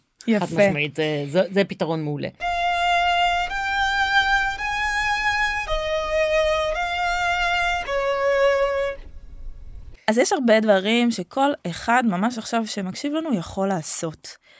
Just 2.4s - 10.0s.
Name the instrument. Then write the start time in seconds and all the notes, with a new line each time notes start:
violin
2.40 F5
3.49 G5
4.58 G#5
5.67 D#5
6.74 F5
7.86 C#5